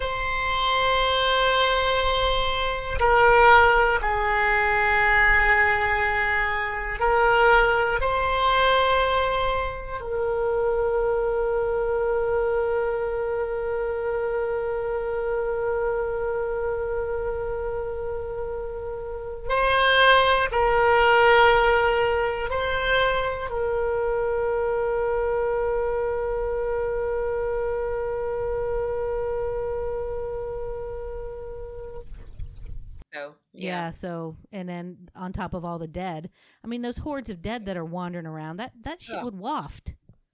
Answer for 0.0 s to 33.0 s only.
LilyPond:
\new Staff \with { instrumentName = "oboe" } { \time 4/4 \tempo 4 = 60 c''2. ais'4 | gis'2. ais'4 | c''2 ais'2~ | ais'1~ |
ais'2.~ ais'8 c''8~ | c''8 ais'2 c''4 ais'8~ | ais'1~ | ais'1 | }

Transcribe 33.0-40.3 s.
So Yeah. yeah. So and then on top of all the dead, I mean those hordes of dead that are wandering around. That that shit Ugh. would waft.